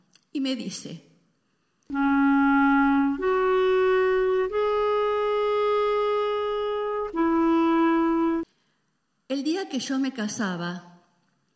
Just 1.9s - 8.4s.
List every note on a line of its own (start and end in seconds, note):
1.90 3.18 C#4
3.18 4.48 F#4
4.49 7.10 G#4
7.13 8.43 E4